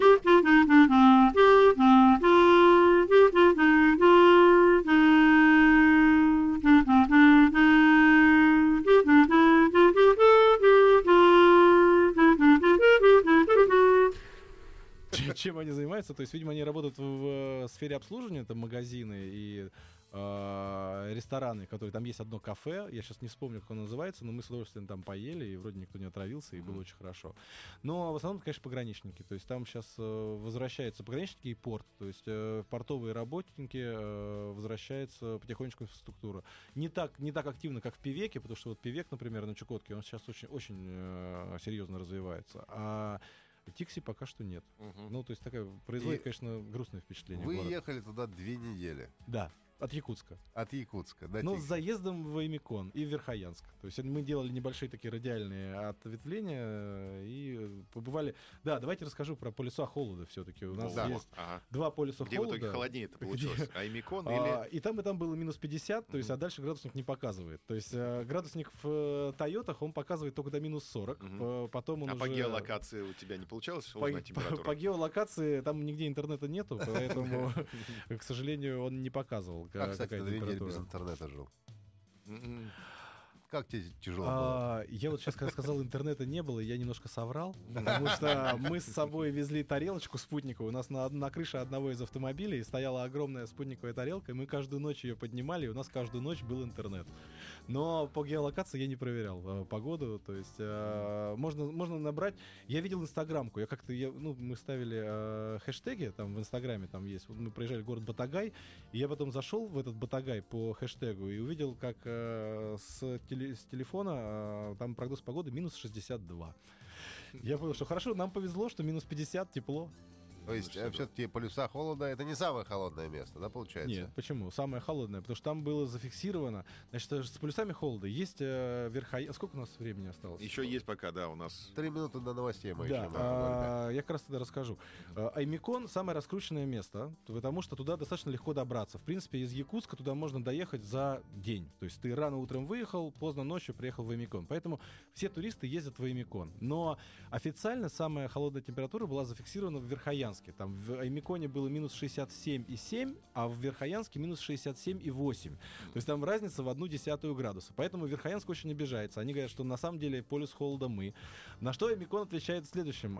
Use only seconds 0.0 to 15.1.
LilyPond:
\new Staff \with { instrumentName = "clarinet" } { \time 4/4 \tempo 4 = 136 g'8 f'8 dis'8 d'8 c'4 g'4 | c'4 f'2 g'8 f'8 | dis'4 f'2 dis'4~ | dis'2. d'8 c'8 |
d'4 dis'2. | g'8 d'8 e'4 f'8 g'8 a'4 | g'4 f'2~ f'8 e'8 | d'8 f'8 ais'8 g'8 e'8 a'16 g'16 fis'4 | }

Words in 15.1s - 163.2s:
чем- они занимаются? То есть, видимо, они работают в э, сфере обслуживания, это магазины и рестораны, которые там есть одно кафе. Я сейчас не вспомню, как оно называется, но мы с удовольствием там поели, и вроде никто не отравился, и было очень хорошо. Но в основном, конечно, пограничники. То есть там сейчас возвращаются пограничники и порт. То есть э, портовые работники э, возвращается потихонечку инфраструктура. Не так, не так активно, как в Пивеке, потому что вот Пивек, например, на Чукотке, он сейчас очень, очень э, серьезно развивается. А Тикси пока что нет. Мгм. Ну, то есть такая производит, И конечно, грустное впечатление. Вы ехали туда две недели. Да, от Якутска. От Якутска до Ну, с заездом в Эмикон и в Верхоянск. То есть мы делали небольшие такие радиальные ответвления э, и побывали... Да, давайте расскажу про полюса холода все-таки. У нас Да. есть Ага. два полюса Где в холода. итоге холоднее-то получилось? Аймикон А, или... и там, и там было минус 50, то есть, Мгм. а дальше градусник не показывает. То есть э, градусник в э, Тойотах, он показывает только до минус 40. Мгм. По- Потом он А уже... по геолокации у тебя не получалось По, узнать по- температуру? по геолокации там нигде интернета нету, поэтому, к сожалению, он не показывал, Как, ка- кстати, две недели без интернета жил. Как тебе тяжело было? А, я вот сейчас, когда сказал, интернета не было, я немножко соврал, потому что мы с собой везли тарелочку спутниковую. У нас на, на крыше одного из автомобилей стояла огромная спутниковая тарелка, и мы каждую ночь ее поднимали, и у нас каждую ночь был интернет. Но по геолокации я не проверял э, погоду, то есть э, можно, можно набрать... Я видел инстаграмку, я как-то, я, ну, мы ставили э, хэштеги, там в инстаграме там есть, Вот мы проезжали город Батагай, и я потом зашел в этот Батагай по хэштегу и увидел, как э, с, теле- с телефона э, там прогноз погоды минус 62. Я понял, что хорошо, нам повезло, что минус 50, тепло. То есть что все-таки полюса холода это не самое холодное место, да, получается? Нет, почему? Самое холодное, потому что там было зафиксировано. Значит, э, с полюсами холода есть э, верхоя... Сколько у нас времени осталось? Еще есть пока, да, у нас... Три минуты до новостей мы Да, еще а, я как раз тогда расскажу. Аймикон самое раскрученное место, потому что туда достаточно легко добраться. В принципе, из Якутска туда можно доехать за день. То есть ты рано утром выехал, поздно ночью приехал в Аймикон. Поэтому все туристы ездят в Аймикон. Но официально самая холодная температура была зафиксирована в Верхоянске. Верхоянске. Там в Аймиконе было минус 67,7, а в Верхоянске минус 67,8. То есть там разница в одну десятую градуса. Поэтому Верхоянск очень обижается. Они говорят, что на самом деле полюс холода мы. На что Аймикон отвечает следующим.